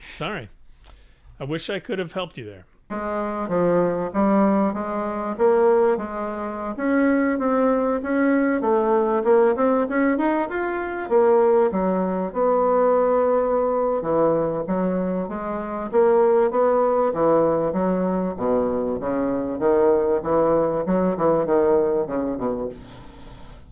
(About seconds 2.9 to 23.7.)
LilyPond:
\new Staff \with { instrumentName = "bassoon" } { \time 4/4 \tempo 4 = 97 gis4 f4 g4 gis4 | ais4 gis4~ gis16 cis'4 c'8.~ | c'16 cis'4 a4 ais8 c'8 cis'8 dis'16~ | dis'16 f'4 ais4 fis4 b8.~ |
b2 e4 fis4 | gis4 ais4 b4 e4 | fis4 b,4 cis4 dis4 | e4 fis8 e8 dis4 cis8 b,8 | }